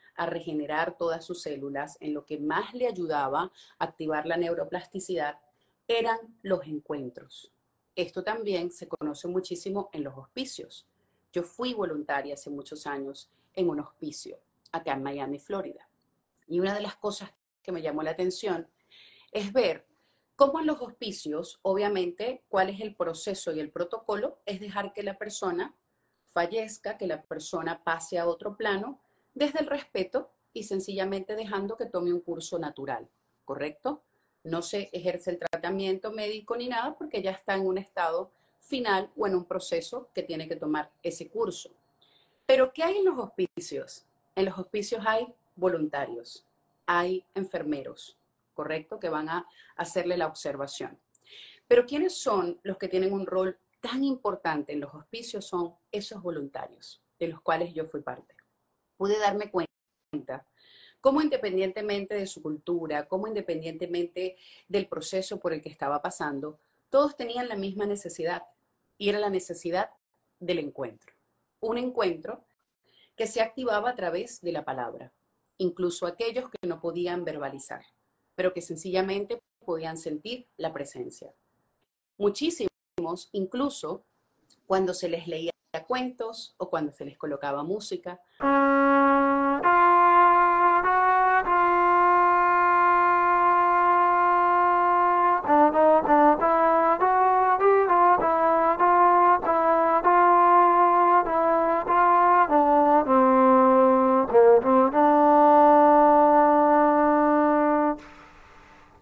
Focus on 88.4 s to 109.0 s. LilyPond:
\new Staff \with { instrumentName = "trombone" } { \time 4/4 \tempo 4 = 98 cis'2 f'2 | fis'4 f'2.~ | f'2.~ f'8 d'8 | dis'8 d'8 e'4 fis'4 g'8 f'8 |
e'4 f'4 e'4 f'4~ | f'4 e'4 f'4 d'4 | c'2 ais8 c'8 d'4~ | d'1 | }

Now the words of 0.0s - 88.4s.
a regenerar todas sus células, en lo que más le ayudaba a activar la neuroplasticidad, eran los encuentros. Esto también se conoce muchísimo en los hospicios. Yo fui voluntaria hace muchos años en un hospicio acá en Miami, Florida. Y una de las cosas que me llamó la atención es ver cómo en los hospicios, obviamente, cuál es el proceso y el protocolo, es dejar que la persona fallezca, que la persona pase a otro plano, desde el respeto y sencillamente dejando que tome un curso natural, ¿correcto? No se ejerce el tratamiento médico ni nada porque ya está en un estado final o en un proceso que tiene que tomar ese curso. Pero ¿qué hay en los hospicios? En los hospicios hay voluntarios, hay enfermeros, ¿correcto? Que van a hacerle la observación. Pero ¿quiénes son los que tienen un rol tan importante en los hospicios? Son esos voluntarios, de los cuales yo fui parte. Pude darme cuenta cómo independientemente de su cultura, cómo independientemente del proceso por el que estaba pasando, todos tenían la misma necesidad y era la necesidad del encuentro. Un encuentro que se activaba a través de la palabra, incluso aquellos que no podían verbalizar, pero que sencillamente podían sentir la presencia. Muchísimos, incluso cuando se les leía cuentos o cuando se les colocaba música,